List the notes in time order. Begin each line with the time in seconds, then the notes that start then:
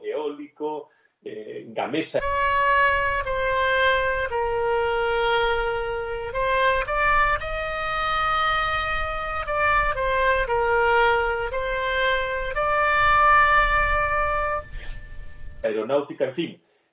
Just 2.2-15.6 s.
2.20 C#5
3.25 C5
4.30 A#4
6.33 C5
6.86 D5
7.40 D#5
9.46 D5
9.95 C5
10.47 A#4
11.52 C5
12.54 D5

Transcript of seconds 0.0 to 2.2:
eólico, Gamesa